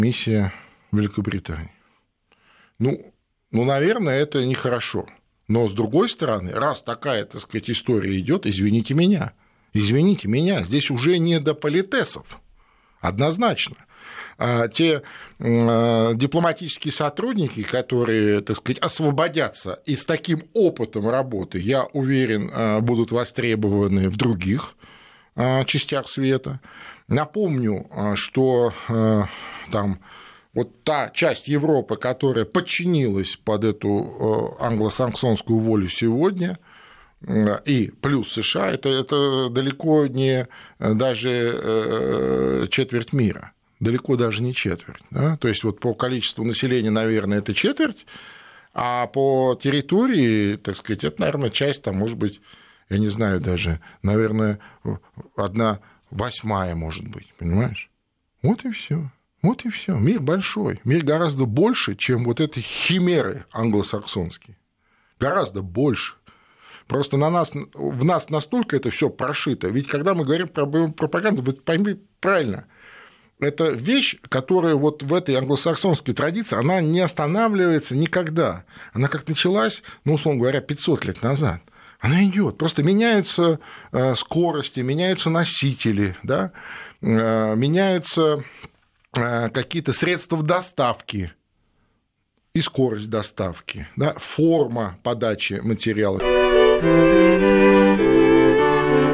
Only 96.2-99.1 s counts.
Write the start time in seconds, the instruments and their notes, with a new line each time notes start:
96.20 cello B3, viola F#4, violin B4 D5
96.51 violin A4
96.80 cello E3, viola E4, violin G4 C5
97.10 cello F#3
97.38 cello G3, viola D4, violin B4
97.96 cello C3, viola E4, violin A4
98.56 cello D3, viola D4, violin F#4
98.88 viola C4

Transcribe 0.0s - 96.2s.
миссия в Великобритании. Ну, ну, наверное, это нехорошо. Но с другой стороны, раз такая, так сказать, история идет, извините меня, извините меня, здесь уже не до политесов. Однозначно. А те дипломатические сотрудники, которые, так сказать, освободятся и с таким опытом работы, я уверен, а, будут востребованы в других а, частях света. Напомню, что там вот та часть Европы, которая подчинилась под эту англосаксонскую волю сегодня, и плюс США, это, это далеко не э, даже э, четверть мира, далеко даже не четверть. Да? То есть вот по количеству населения, наверное, это четверть, а по территории, так сказать, это, наверное, часть, там, может быть, я не знаю даже, наверное, одна восьмая, может быть, понимаешь? Вот и все. Вот и все. Мир большой. Мир гораздо больше, чем вот эти химеры англосаксонские. Гораздо больше. Просто на нас, в нас настолько это все прошито. Ведь когда мы говорим про пропаганду, вы поймите правильно, это вещь, которая вот в этой англосаксонской традиции, она не останавливается никогда. Она как началась, ну, условно говоря, 500 лет назад. Она идет. Просто меняются э, скорости, меняются носители, да? Э, меняются э, какие-то средства доставки и скорость доставки, да, форма подачи материала.